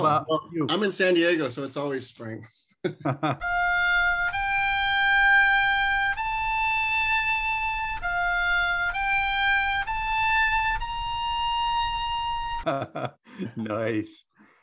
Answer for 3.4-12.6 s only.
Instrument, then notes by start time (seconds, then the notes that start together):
oboe
3.40 F5
4.32 G5
6.16 A5
8.02 F5
8.93 G5
9.86 A5
10.80 A#5